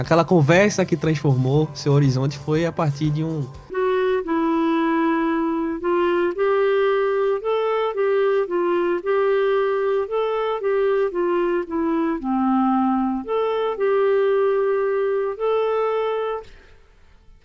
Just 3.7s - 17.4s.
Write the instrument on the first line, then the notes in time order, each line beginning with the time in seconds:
clarinet
3.70 F#4
4.24 E4
5.80 F4
6.35 G4
7.41 A4
7.94 G4
8.47 F4
9.03 G4
10.07 A4
10.60 G4
11.11 F4
11.67 E4
12.19 C4
13.24 A4
13.77 G4
15.37 A4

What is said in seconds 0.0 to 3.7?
Aquela conversa que transformou seu horizonte foi a partir de um